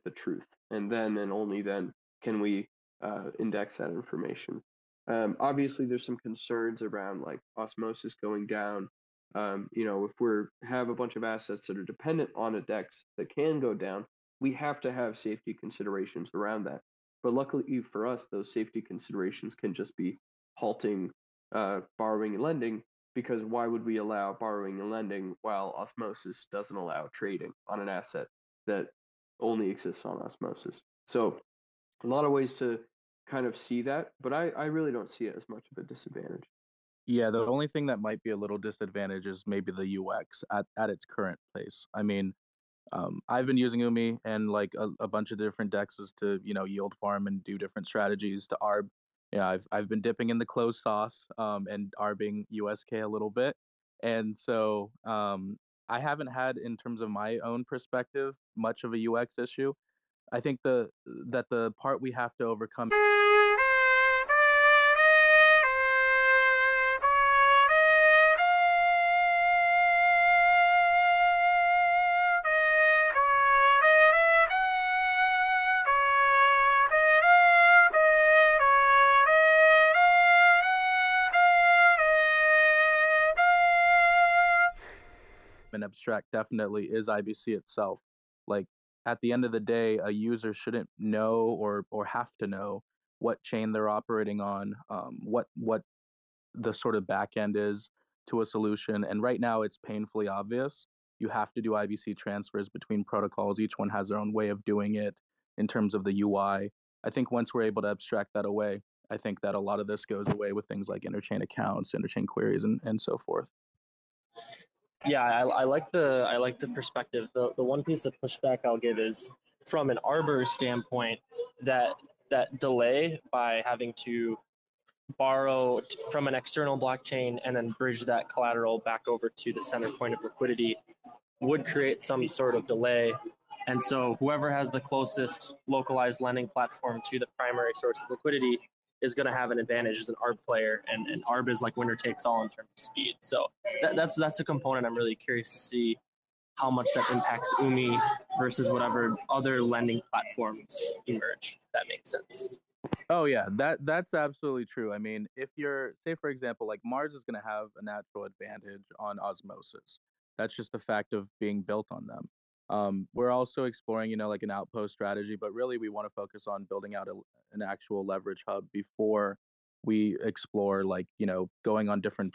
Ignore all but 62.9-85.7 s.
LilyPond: \new Staff \with { instrumentName = "trumpet" } { \time 4/4 \tempo 4 = 88 gis'4 c''4 d''4 dis''4 | c''2 cis''4 dis''4 | f''1~ | f''2 dis''4 cis''4 |
dis''8 e''8 fis''2 cis''4~ | cis''8 dis''8 f''4 dis''4 cis''4 | dis''4 f''4 fis''4 f''4 | dis''2 f''2 | }